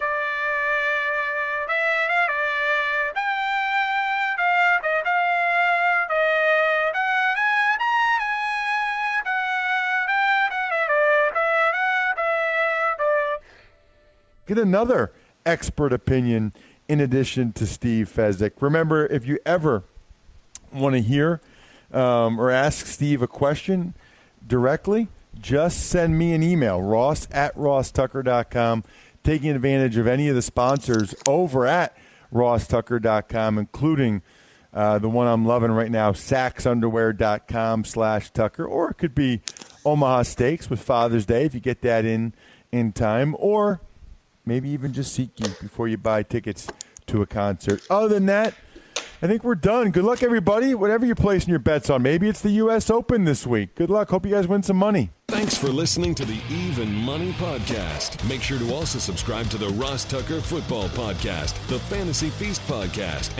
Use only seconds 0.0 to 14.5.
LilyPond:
\new Staff \with { instrumentName = "trumpet" } { \time 4/4 \tempo 4 = 143 d''1 | e''4 f''8 d''2 g''8~ | g''2~ g''8 f''4 dis''8 | f''2~ f''8 dis''4.~ |
dis''8 fis''4 gis''4 ais''4 gis''8~ | gis''2 fis''2 | g''4 fis''8 e''8 d''4 e''4 | fis''4 e''2 d''4 | }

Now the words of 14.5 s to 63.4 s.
Get another expert opinion in addition to Steve Fezzik. Remember, if you ever want to hear um, or ask Steve a question directly, just send me an email, ross at rosstucker.com, taking advantage of any of the sponsors over at rosstucker.com, including uh, the one I'm loving right now, saxxunderwear.com slash Tucker, or it could be Omaha Steaks with Father's Day if you get that in in time, or– maybe even just SeatGeek before you buy tickets to a concert. Other than that, I think we're done. Good luck, everybody. Whatever you're placing your bets on, maybe it's the U.S. Open this week. Good luck. Hope you guys win some money. Thanks for listening to the Even Money Podcast. Make sure to also subscribe to the Ross Tucker Football Podcast, the Fantasy Feast Podcast,